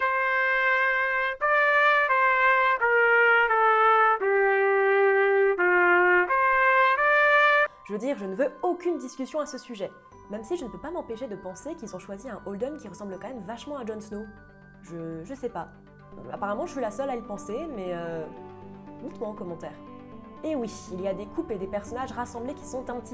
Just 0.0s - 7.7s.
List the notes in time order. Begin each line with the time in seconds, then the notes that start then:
0.00 C5
1.40 D5
2.08 C5
2.80 A#4
3.49 A4
4.21 G4
5.58 F4
6.28 C5
6.96 D5